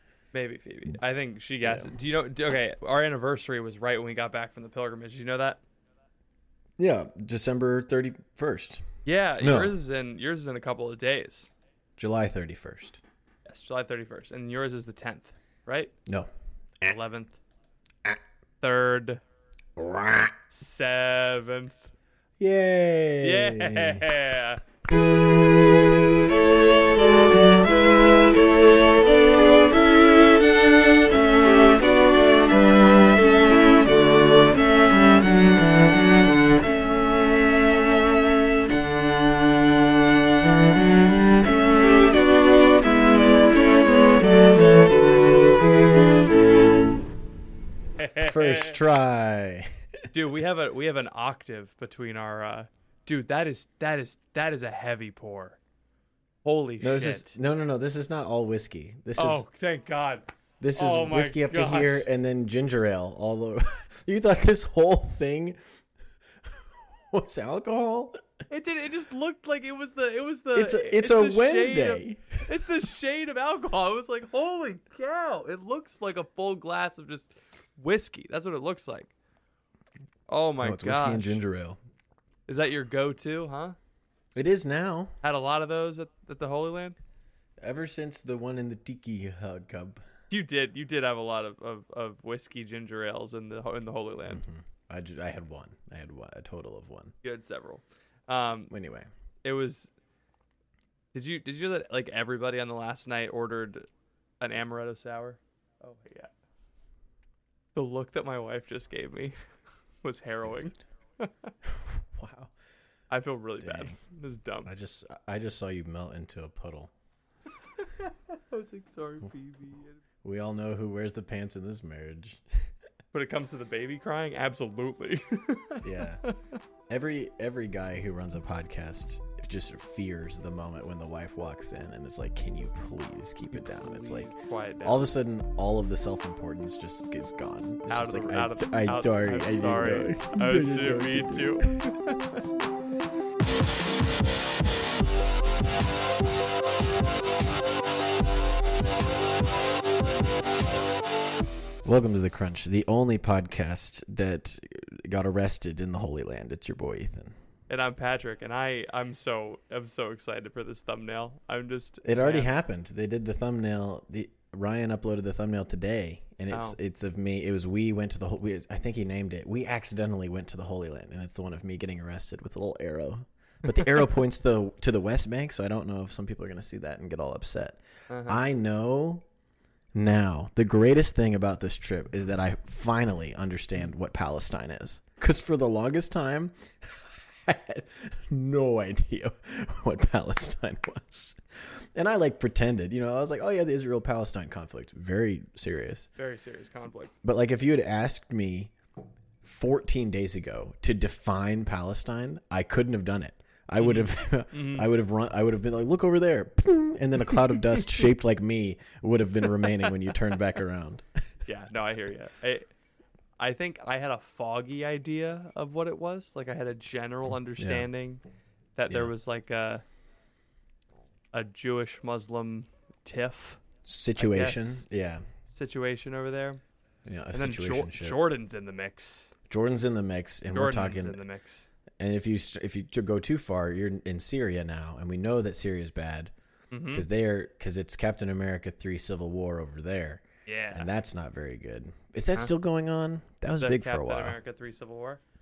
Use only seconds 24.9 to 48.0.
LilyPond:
<<
  \new Staff \with { instrumentName = "violin" } { \time 4/4 \tempo 4 = 87 b'2 cis''4 d''4 | e''4 cis''4 d''4 e''4 | fis''4 e''4 d''4 e''4~ | e''4 d''4 e''4 fis''4~ |
fis''4 e''2. | fis''1 | e''4 d''4 e''8 d''8 cis''4 | d''8 cis''8 b'2 a'4 | }
  \new Staff \with { instrumentName = "violin" } { \time 4/4 gis'2 a'2 | b'4 a'4. gis'8 a'4~ | a'4. g'8 fis'4 b'4 | a'8 e'8 fis'4 a'2~ |
a'1~ | a'1~ | a'8 g'8 fis'4 e'2 | a'2 gis'4 e'4 | }
  \new Staff \with { instrumentName = "viola" } { \time 4/4 e'2. fis'4 | e'2 d'4 e'4 | d'4 cis'4 d'2 | cis'4 a4 cis'4 d'4~ |
d'4 cis'2. | d'1 | cis'4 d'4 b4 cis'8 b8 | a4 fis'4 e'8 d'8 cis'4 | }
  \new Staff \with { instrumentName = "cello" } { \time 4/4 e2 a4 gis8 fis8 | gis4 a4 b4 cis'4 | d'4 a4 b8 a8 g4 | a4 d4 a8 g8 fis8 e8 |
fis8 d8 a2. | d2~ d8 e8 fis8 g8 | a4 b4 gis4 a8 gis8 | fis8 e8 d4 e4 a,4 | }
>>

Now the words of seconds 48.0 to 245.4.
First try. dude we have a we have an octave between our uh dude that is that is that is a heavy pour holy No, shit is no, no, no. This is not all whiskey. This oh is thank god this is oh whiskey up gosh. to here, and then ginger ale all over. you thought this whole thing was alcohol? it did it just looked like it was the it was the It's a- it's a the Wednesday. of- it's the shade of alcohol it was like holy cow it looks like a full glass of just whiskey that's what it looks like oh my oh, it's whiskey and ginger ale. is that your go-to huh It is now. had a lot of those at, at the holy land Ever since the one in the tiki uh, cub, You did. You did have a lot of, of, of whiskey ginger ales in the in the Holy Land. I, ju- I had one. I had one, a total of one. You had several. Um, Anyway, it was. Did you did you know that like everybody on the last night ordered an amaretto sour? Oh yeah. The look that my wife just gave me was harrowing. wow. I feel really bad. Dang. This is dumb. I just I just saw you melt into a puddle. I was like, sorry, Phoebe. We all know who wears the pants in this marriage. When it comes to the baby crying, absolutely. Yeah. every every guy who runs a podcast just fears the moment when the wife walks in and it's like, "Can you please keep it down?" It's like quiet down. all of a sudden, all of the self importance just gets gone. It's out just of the, like, out of I, I out, sorry, I'm I sorry. I was didn't mean to. Welcome to the Crunch, the only podcast that got arrested in the Holy Land. It's your boy Ethan. and I'm Patrick, and I I'm so I'm so excited for this thumbnail. I'm just It already man, happened. They did the thumbnail. The Ryan uploaded the thumbnail today, and it's Oh. it's of me. It was we went to the. We, I think he named it. We accidentally went to the Holy Land, and it's the one of me getting arrested with a little arrow. But the arrow points to to the West Bank, so I don't know if some people are going to see that and get all upset. Uh-huh. I know now the greatest thing about this trip is that I finally understand what Palestine is. Because for the longest time, I had no idea what Palestine was. And I like pretended, you know, I was like, oh yeah, the Israel Palestine conflict, very serious. very serious conflict. But like if you had asked me 14 days ago to define Palestine, I couldn't have done it. I would have, mm-hmm. I would have run, I would have been like, look over there, and then a cloud of dust shaped like me would have been remaining when you turned back around. Yeah, no, I hear you. I I think I had a foggy idea of what it was. Like I had a general understanding that there was like a a Jewish Muslim tiff Situation, yeah, situation over there, yeah, a and then ship. Jordan's in the mix. Jordan's in the mix, and we're talking in the mix. And if you if you go too far, you're in Syria now, and we know that Syria is bad Mm-hmm. because they are because it's Captain America three Civil War over there, Yeah, and that's not very good. Is that still going on? That was the big Captain for a while. Captain America Three Civil War.